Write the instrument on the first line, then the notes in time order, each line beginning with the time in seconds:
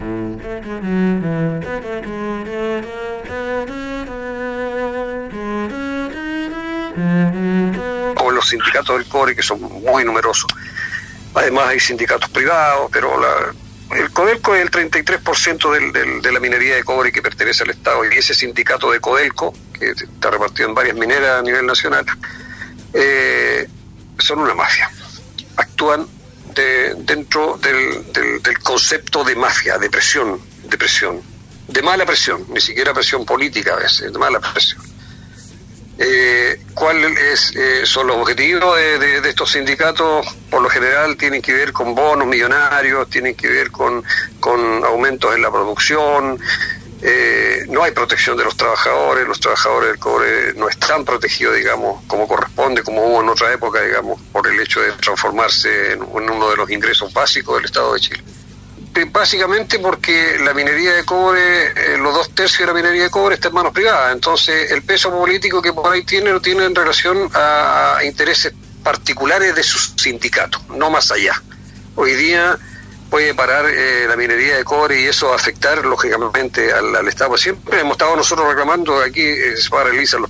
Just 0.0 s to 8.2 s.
cello
0.00 A2
0.42 A3
0.63 G#3
0.81 F#3
1.21 E3
1.65 B3
1.82 A3
2.05 G#3
2.46 A3
2.83 A#3
3.28 B3
3.68 C#4
4.07 B3
5.32 G#3
5.70 C#4
6.13 D#4
6.51 E4
6.96 F3
7.32 F#3
7.76 B3